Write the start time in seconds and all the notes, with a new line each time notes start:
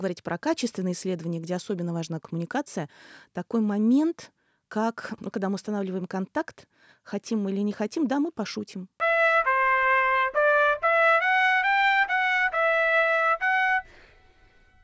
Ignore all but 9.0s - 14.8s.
9.00 E5
9.45 C5
10.34 D5
10.82 E5
11.20 F#5
11.63 G5
12.08 F#5
12.52 E5
13.40 F#5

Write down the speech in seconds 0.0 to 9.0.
говорить про качественные исследования, где особенно важна коммуникация, такой момент— как, ну, когда мы устанавливаем контакт, хотим мы или не хотим, да, мы пошутим.